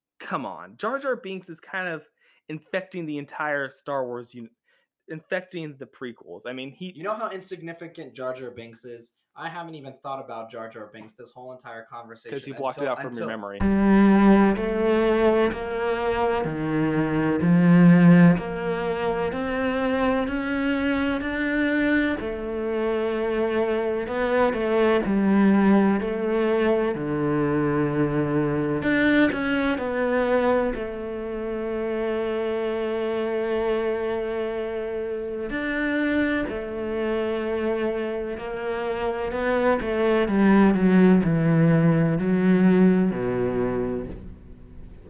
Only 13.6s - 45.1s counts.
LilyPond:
\new Staff \with { instrumentName = "cello" } { \time 4/4 \tempo 4 = 63 g4 a4 ais4 dis4 | f4 ais4 c'4 cis'4 | d'4 a2 b8 a8 | g4 a4 d2 |
d'8 cis'8 b4 a2~ | a2. d'4 | a2 ais4 b8 a8 | g8 fis8 e4 fis4 b,4 | }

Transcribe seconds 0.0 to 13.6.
Come on, Jar Jar Binks is kind of infecting the entire Star Wars, un- infecting the prequels. I mean, he You know how insignificant Jar Jar Binks is? I haven't even thought about Jar Jar Binks this whole entire conversation. 'Cause you blocked it until- out from your memory.